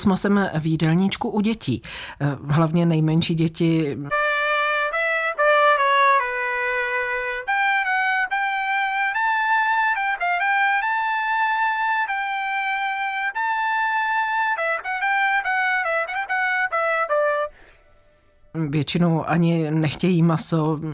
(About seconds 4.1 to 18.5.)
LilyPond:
\new Staff \with { instrumentName = "trumpet" } { \time 4/4 \tempo 4 = 143 d''2 e''4 d''4 | cis''4 b'2. | g''4 fis''4 g''2 | a''2 g''8 f''8 g''4 |
a''2. g''4~ | g''2 a''2~ | a''4 e''8 fis''8 g''4 fis''4 | e''8 fis''16 g''16 fis''4 e''4 d''4 | }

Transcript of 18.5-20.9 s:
většinou ani nechtějí maso,